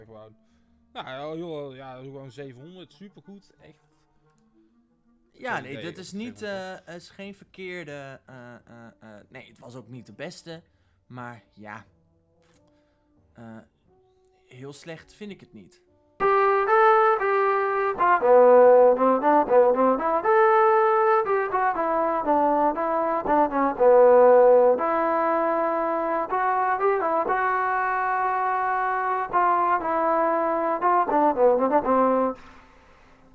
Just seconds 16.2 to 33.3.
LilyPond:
\new Staff \with { instrumentName = "trombone" } { \time 4/4 \tempo 4 = 119 g'4 a'4 g'4. f'8 | b4. c'8 d'8 b8 c'8 e'8 | a'2 g'8 fis'8 e'4 | d'4 e'4 d'8 cis'8 b4~ |
b4 e'2. | fis'4 g'8 e'8 fis'2~ | fis'2 f'4 e'4~ | e'4 f'8 d'8 b8 c'16 d'16 c'4 | }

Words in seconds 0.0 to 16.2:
we gewoon. Nou, joh, ja, gewoon 700, supergoed. Echt. Ja, nee, dit is dat is niet, eh, is geen verkeerde. eh, eh, nee, het was ook niet de beste. Maar ja. Heel slecht vind ik het niet.